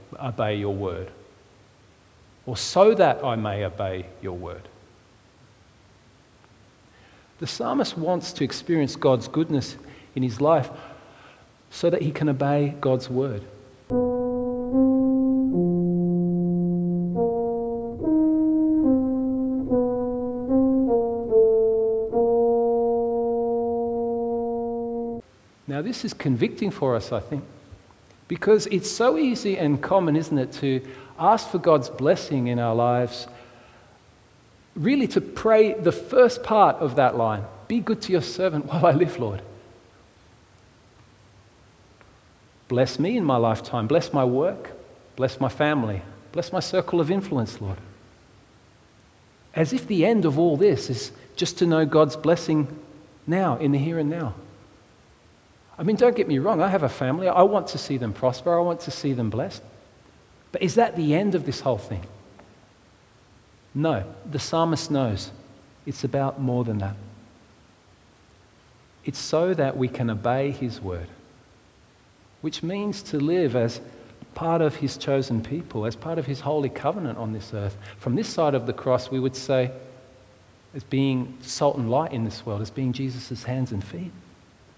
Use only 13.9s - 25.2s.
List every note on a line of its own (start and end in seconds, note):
13.90 14.72 B3
14.72 15.52 C4
15.52 17.15 F3
17.15 17.97 A#3
18.02 18.83 D#4
18.83 19.65 C4
19.69 20.48 B3
20.48 20.87 C4
20.87 21.28 A#3
21.29 22.11 A3
22.12 25.20 A#3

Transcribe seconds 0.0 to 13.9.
obey your word or so that I may obey your word. The psalmist wants to experience God's goodness in his life so that he can obey God's word.